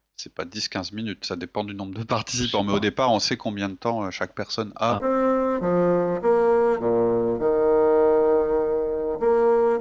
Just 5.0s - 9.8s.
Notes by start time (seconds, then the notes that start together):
5.00 C4
5.60 F3
6.21 A#3
6.79 A#2
7.38 D#3
9.19 A#3